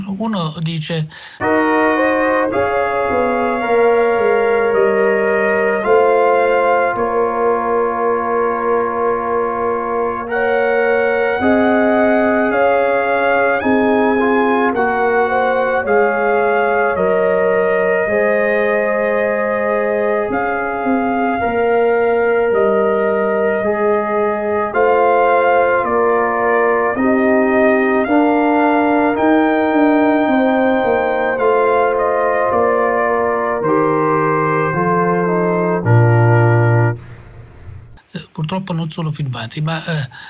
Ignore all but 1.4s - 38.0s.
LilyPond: <<
  \new Staff \with { instrumentName = "trumpet" } { \time 4/4 \tempo 4 = 54 dis''4 f''2 dis''4 | f''4 cis''2. | fis''2 f''4 gis''4 | fis''4 f''4 dis''2~ |
dis''4 f''2 dis''4~ | dis''4 f''4 d''4 dis''4 | f''4 g''2 f''8 dis''8 | d''4 c''2 ais'4 | }
  \new Staff \with { instrumentName = "horn" } { \time 4/4 ais'8 c''8 cis''2. | c''4 ais'2. | cis''4 dis''4 cis''4 gis'4 | ais'8 c''8 cis''2 c''4~ |
c''4 cis''2.~ | cis''4 c''4 ais'4 g'4 | ais'2 c''2~ | c''8 ais'4. a'4 f'4 | }
  \new Staff \with { instrumentName = "trombone" } { \time 4/4 fis'4 gis'4 ais'2 | f'1 | ais'4 gis'2 dis'8 f'8 | fis'4 gis'4 ais'4 gis'4~ |
gis'2 ais'2 | gis'4 f'2 dis'4 | d'4 dis'2 f'4~ | f'4 g'4 f'8 dis'8 d'4 | }
  \new Staff \with { instrumentName = "tuba" } { \time 4/4 dis'4 cis'8 b8 ais8 gis8 g4 | a4 ais2.~ | ais4 c'4 cis'4 c'4 | ais4 gis4 fis4 gis4~ |
gis4 cis'8 c'8 ais4 g4 | gis4 a4 ais4 c'4 | d'4 dis'8 d'8 c'8 ais8 a4 | ais4 dis4 f4 ais,4 | }
>>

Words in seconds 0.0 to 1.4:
Uno dice eh,